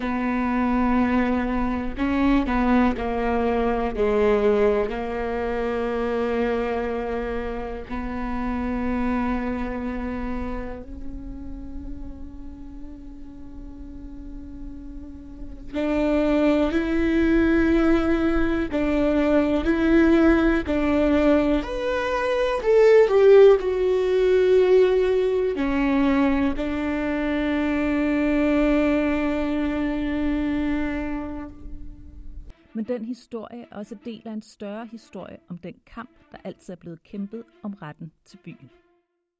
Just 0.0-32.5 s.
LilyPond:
\new Staff \with { instrumentName = "viola" } { \time 4/4 \tempo 4 = 61 b2 cis'8 b8 ais4 | gis4 ais2. | b2. cis'4~ | cis'1 |
d'4 e'2 d'4 | e'4 d'4 b'4 a'8 g'8 | fis'2 cis'4 d'4~ | d'1 | }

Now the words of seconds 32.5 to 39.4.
men den historie er også del af en større historie om den kamp, der altid er blevet kæmpet om retten til byen.